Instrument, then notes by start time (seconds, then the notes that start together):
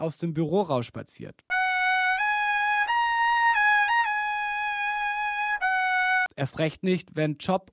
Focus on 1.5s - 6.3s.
trumpet
1.50 F#5
2.18 G#5
2.87 A#5
3.55 G#5
3.88 A#5
4.04 G#5
5.60 F#5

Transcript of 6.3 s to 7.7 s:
Erst recht nicht, wenn Job